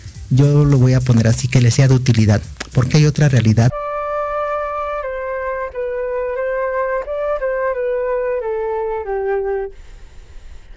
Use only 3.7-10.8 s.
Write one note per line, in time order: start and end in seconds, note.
3.70 5.02 D5
5.02 5.69 C5
5.73 6.36 B4
6.36 7.03 C5
7.05 7.39 D5
7.40 7.74 C5
7.74 8.41 B4
8.41 9.04 A4
9.04 9.72 G4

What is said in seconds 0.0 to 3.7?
Yo lo voy a poner así que les sea de utilidad porque hay otra realidad